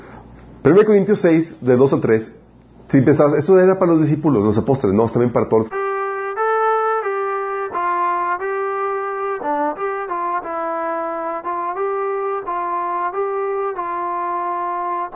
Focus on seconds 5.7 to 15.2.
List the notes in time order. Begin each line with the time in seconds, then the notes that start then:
5.71 G4
6.36 A4
7.02 G4
7.73 F4
8.39 G4
9.42 D4
9.76 G4
10.09 F4
10.43 E4
11.44 F4
11.75 G4
12.46 F4
13.12 G4
13.75 F4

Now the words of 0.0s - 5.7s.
1 Corintios 6, de 2 a 3, si pensabas, esto era para los discípulos, los apóstoles, no, es también para todos los